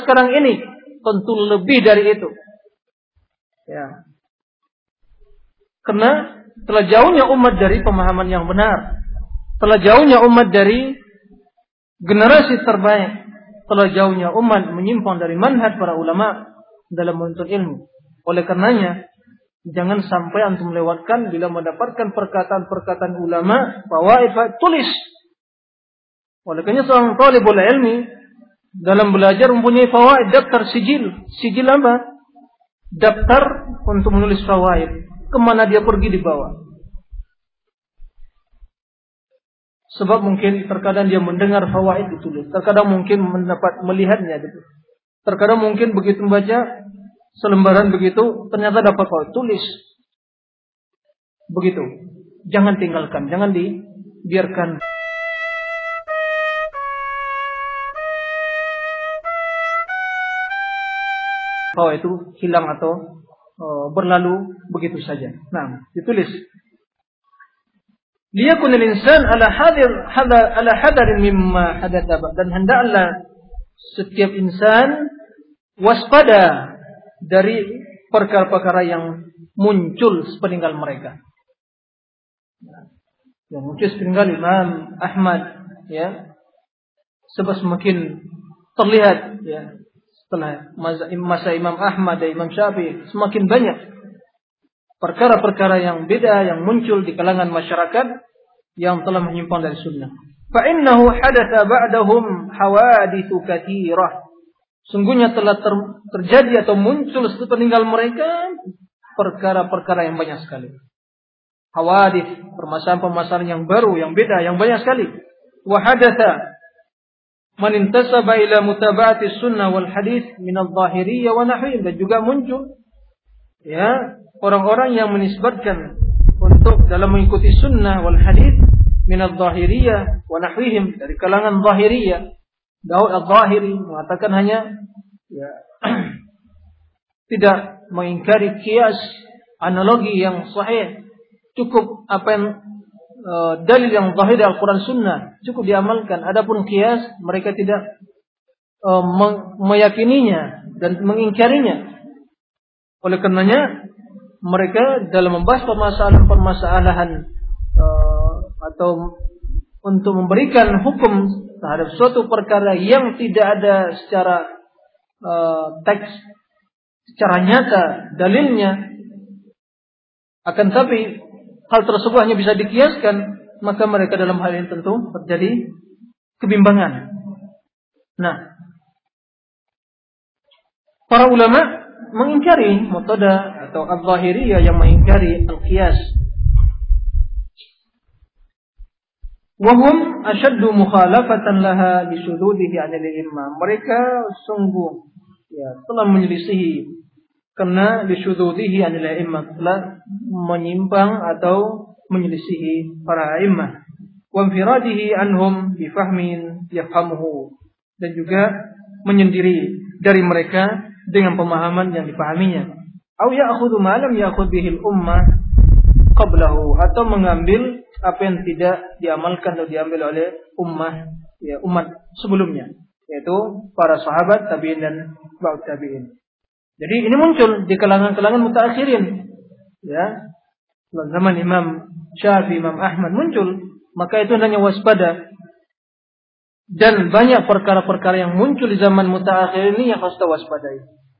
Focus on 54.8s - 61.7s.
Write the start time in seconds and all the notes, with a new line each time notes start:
54.80 E5
56.07 D#5
56.73 C#5
57.94 D#5
59.24 E5
59.87 F#5
60.49 G5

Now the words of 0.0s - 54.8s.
sekarang ini tentu lebih dari itu. Ya. Karena telah jauhnya umat dari pemahaman yang benar. Telah jauhnya umat dari generasi terbaik telah jauhnya umat menyimpang dari manhaj para ulama dalam menuntut ilmu. Oleh karenanya, jangan sampai antum melewatkan bila mendapatkan perkataan-perkataan ulama, fawaid tulis. Oleh karenanya seorang talibul ilmi dalam belajar mempunyai fawaid daftar sijil. Sijil apa? Daftar untuk menulis fawaid. Ke mana dia pergi dibawa. Sebab mungkin terkadang dia mendengar fawaid ditulis. Terkadang mungkin mendapat melihatnya gitu. Terkadang mungkin begitu membaca selembaran begitu ternyata dapat fawaid tulis. Begitu. Jangan tinggalkan, jangan dibiarkan